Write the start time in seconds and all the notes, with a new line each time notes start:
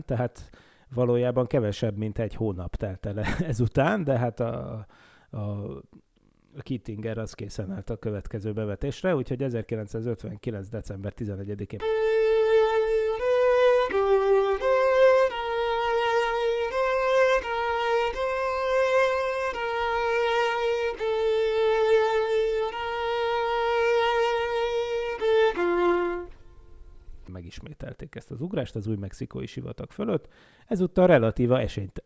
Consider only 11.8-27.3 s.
11.80 A4
13.19 B4
13.91 G4
14.60 C5
15.29 A#4
16.71 C5
17.42 A#4
18.14 C5
19.53 A#4
20.98 A4
22.71 A#4
25.20 A4
25.56 F4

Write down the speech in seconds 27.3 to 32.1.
megismételték ezt az ugrást az új mexikói sivatag fölött. Ezúttal relatíva esényt,